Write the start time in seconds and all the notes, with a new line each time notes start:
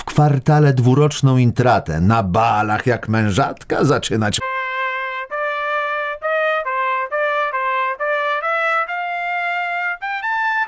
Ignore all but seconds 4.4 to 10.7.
4.40 C5
5.30 D5
6.21 D#5
6.64 C5
7.10 D5
7.52 C5
7.99 D5
8.41 E5
8.87 F5
10.00 G5
10.22 A5